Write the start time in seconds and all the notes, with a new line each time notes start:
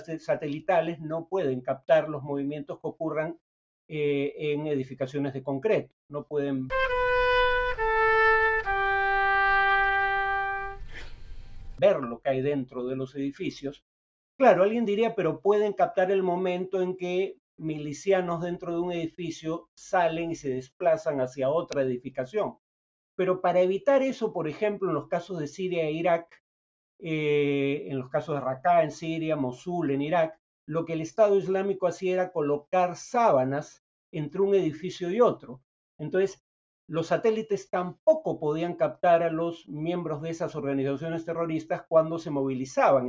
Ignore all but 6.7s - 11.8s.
6.70 C5
6.88 B4
7.77 A4
8.64 G4